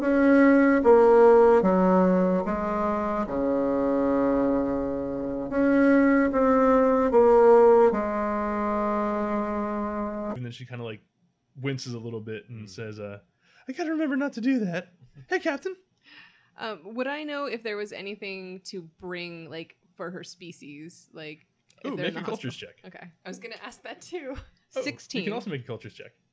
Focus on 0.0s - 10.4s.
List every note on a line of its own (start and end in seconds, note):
0.00 0.81 C#4
0.83 1.62 A#3
1.62 2.43 F#3
2.45 3.26 G#3
3.27 5.49 C#3
5.49 6.30 C#4
6.32 7.11 C4
7.11 7.91 A#3
7.91 10.35 G#3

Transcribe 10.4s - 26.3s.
and then she kind of like winces a little bit and says, uh, "I gotta remember not to do that." hey, Captain. Um, would I know if there was anything to bring like for her species? Like, if Ooh, they're in make a the cultures check. Okay, I was gonna ask that too. Oh, sixteen. You can also make a cultures check.